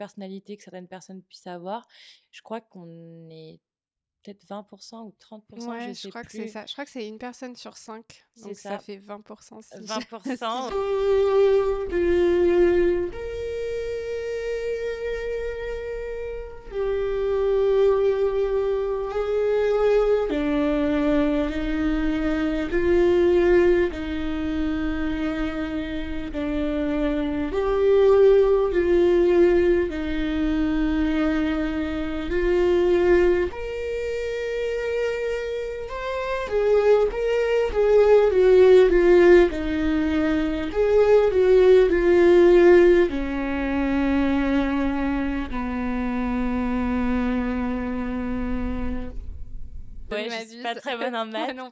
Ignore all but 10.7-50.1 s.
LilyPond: \new Staff \with { instrumentName = "viola" } { \time 4/4 \tempo 4 = 50 g'4 f'4 ais'2~ | ais'4 g'2 gis'4 | d'4 dis'4 f'4 dis'4~ | dis'4 d'4 g'4 f'4 |
dis'2 f'4 ais'4~ | ais'4 c''8 gis'8 ais'8 gis'8 fis'8 f'8 | dis'4 gis'8 fis'8 f'4 cis'4~ | cis'4 b2. | }